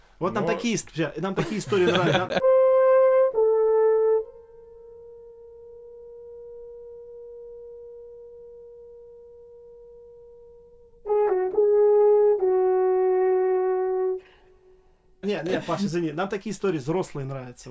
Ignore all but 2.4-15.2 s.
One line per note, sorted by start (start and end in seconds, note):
2.40 3.31 C5
3.34 4.24 A4
4.24 11.05 A#4
11.05 11.28 G#4
11.28 11.50 F#4
11.53 12.38 G#4
12.38 14.20 F#4